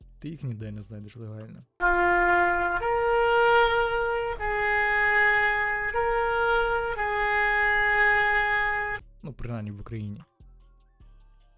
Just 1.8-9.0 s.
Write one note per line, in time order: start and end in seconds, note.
1.80 2.80 F4
2.80 4.35 A#4
4.39 5.93 G#4
5.93 6.96 A#4
6.96 8.99 G#4